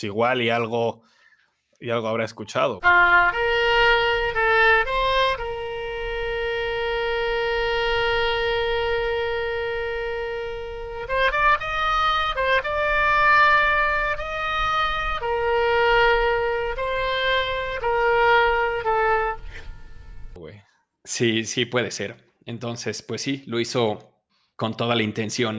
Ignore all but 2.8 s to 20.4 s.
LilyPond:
\new Staff \with { instrumentName = "oboe" } { \time 4/4 \tempo 4 = 116 f'4 ais'2 a'4 | c''4 ais'2.~ | ais'1~ | ais'1 |
c''8 d''8 dis''4. c''8 d''4~ | d''2 dis''2 | ais'2. c''4~ | c''4 ais'2 a'4 | }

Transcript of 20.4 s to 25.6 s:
güey. Sí, sí, puede ser. Entonces, pues sí, lo hizo con toda la intención